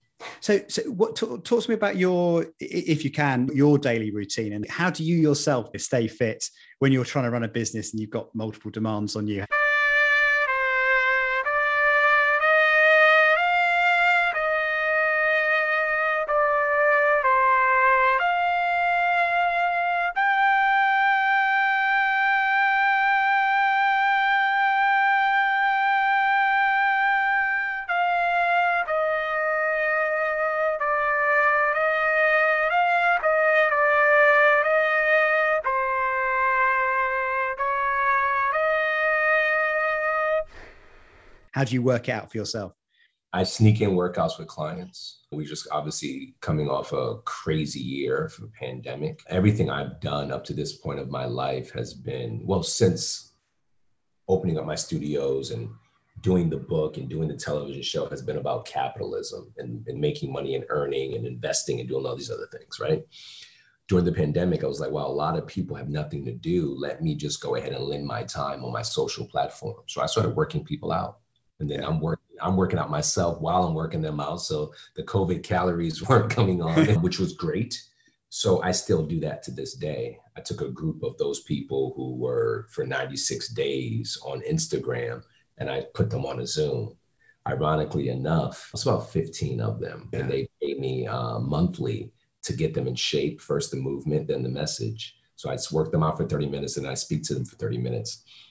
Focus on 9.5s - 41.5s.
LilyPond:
\new Staff \with { instrumentName = "trumpet" } { \time 4/4 \tempo 4 = 62 d''4 c''4 d''4 dis''4 | f''4 dis''2 d''4 | c''4 f''2 g''4~ | g''1~ |
g''2. f''4 | dis''2 d''4 dis''4 | f''8 dis''8 d''4 dis''4 c''4~ | c''4 cis''4 dis''2 | }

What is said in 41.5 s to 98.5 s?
How do you work it out for yourself? I sneak in workouts with clients. We just obviously coming off a crazy year from pandemic. Everything I've done up to this point of my life has been, well, since opening up my studios and doing the book and doing the television show has been about capitalism and, and making money and earning and investing and doing all these other things, right? During the pandemic, I was like, wow, a lot of people have nothing to do. Let me just go ahead and lend my time on my social platform. So I started working people out. And then I'm working I'm working out myself while I'm working them out. So the COVID calories weren't coming on, which was great. So I still do that to this day. I took a group of those people who were for 96 days on Instagram and I put them on a Zoom. Ironically enough, it's about 15 of them, yeah. and they pay me uh, monthly to get them in shape. First the movement, then the message. So I just work them out for 30 minutes and I speak to them for 30 minutes.